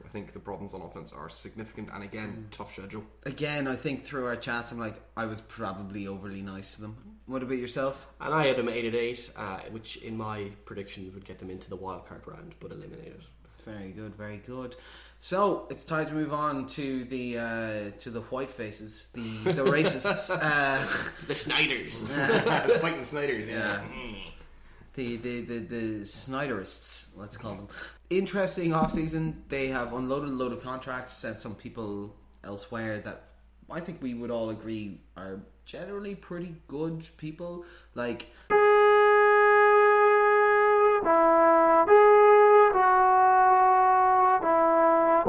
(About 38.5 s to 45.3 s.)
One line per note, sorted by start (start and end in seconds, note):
38.50 41.02 G#4
41.04 41.87 E4
41.87 42.71 G#4
42.73 44.42 F#4
44.42 45.26 E4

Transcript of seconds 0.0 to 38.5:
I think the problems on offense are significant, and again, tough schedule. again. I think through our chats, I'm like I was probably overly nice to them. What about yourself? And I had them eight at eight, uh, which in my predictions would get them into the wild card round, but eliminated. Very good, very good. So it's time to move on to the uh, to the white faces, the the racists, uh, The Snyders. Fighting Snyders, Yeah. yeah. The, the the the Snyderists, let's call them. Interesting off season. They have unloaded a load of contracts, sent some people elsewhere that I think we would all agree are generally pretty good people. Like